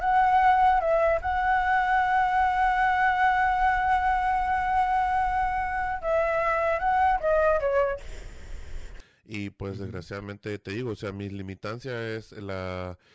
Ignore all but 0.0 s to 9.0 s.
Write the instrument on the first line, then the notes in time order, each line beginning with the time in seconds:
flute
0.00 F#5
0.80 E5
1.21 F#5
6.01 E5
6.79 F#5
7.20 D#5
7.60 C#5